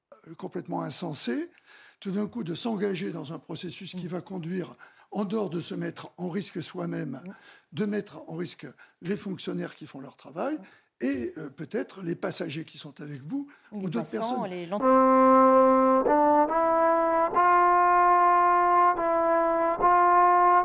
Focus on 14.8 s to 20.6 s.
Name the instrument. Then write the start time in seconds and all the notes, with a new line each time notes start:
trombone
14.80 C4
16.06 D4
16.47 E4
17.35 F4
18.96 E4
19.81 F4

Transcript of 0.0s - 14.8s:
euh, complètement insensé, tout d'un coup, de s'engager dans un processus qui mm. va conduire, en dehors de se mettre en risque soi-même, mm. de mettre en risque les fonctionnaires qui font leur travail et euh, peut-être les passagers qui sont avec vous ou d'autres personnes.